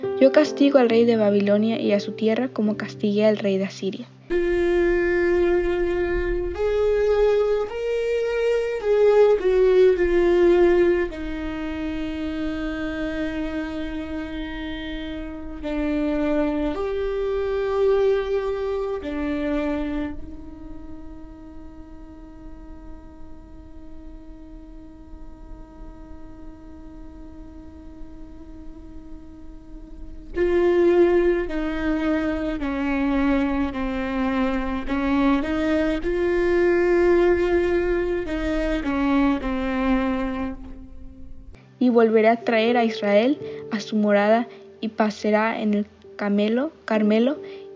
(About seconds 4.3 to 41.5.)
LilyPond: \new Staff \with { instrumentName = "viola" } { \time 4/4 \tempo 4 = 53 f'2 gis'4 ais'4 | gis'8 fis'8 f'4 dis'2~ | dis'2 d'4 g'4~ | g'4 d'4 dis'2~ |
dis'1~ | dis'2. f'4 | dis'4 cis'4 c'4 cis'8 dis'8 | f'2 dis'8 cis'8 c'4 | }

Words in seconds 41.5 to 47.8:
y volveré a traer a Israel a su morada y pasará en el Camelo, Carmelo